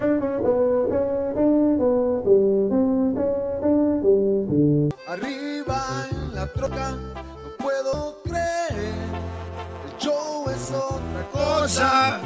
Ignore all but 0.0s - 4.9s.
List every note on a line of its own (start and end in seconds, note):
0.00 0.19 D4
0.19 0.42 C#4
0.44 0.88 B3
0.90 1.35 C#4
1.35 1.78 D4
1.78 2.23 B3
2.25 2.69 G3
2.70 3.14 C4
3.16 3.60 C#4
3.61 4.02 D4
4.02 4.47 G3
4.49 4.91 D3